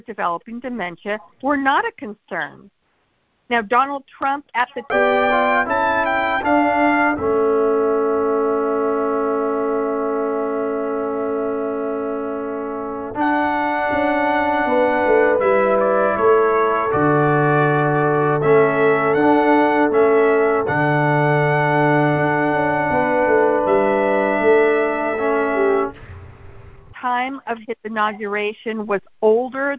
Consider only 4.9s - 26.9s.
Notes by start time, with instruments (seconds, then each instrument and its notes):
4.90 tuba B3, trombone G4, horn D5, trumpet G5
5.31 trombone F4
5.65 tuba C#4, trombone E4, horn A4, trumpet A5
6.05 trumpet G5
6.42 trombone D4, tuba D4, trumpet F5
7.16 tuba A3, trombone C#4, trumpet E5
13.14 tuba D4, trombone D4, trumpet F#5
13.91 tuba C#4
14.65 tuba B3, horn B4
15.06 tuba A3
15.39 tuba G3, trombone E4, trumpet E5
15.79 trumpet D5
16.16 tuba A3, horn A4, trumpet C#5
16.90 tuba D3, trombone F#4, trumpet D5
18.41 tuba A3, trombone C#4, trumpet E5
19.14 tuba D4, trombone D4, trumpet F#5
19.89 tuba A3, trombone C#4, trumpet E5
20.66 tuba D3, trombone D4, trumpet F#5
22.15 tuba D4
22.52 tuba C#4
22.90 tuba B3, horn B4
23.26 tuba A3
23.65 tuba G3, trumpet E5
24.39 tuba A3, horn A4
25.18 trombone C#4
25.54 horn G4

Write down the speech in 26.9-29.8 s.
time of his inauguration, was older